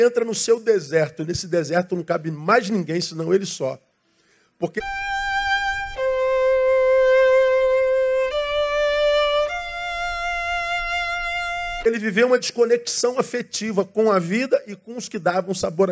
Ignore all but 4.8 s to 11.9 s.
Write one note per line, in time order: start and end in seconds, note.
4.80 5.96 G5
5.96 8.31 C5
8.31 9.48 D5
9.48 11.84 F5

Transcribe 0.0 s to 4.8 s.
entra no seu deserto. Nesse deserto não cabe mais ninguém senão ele só. Porque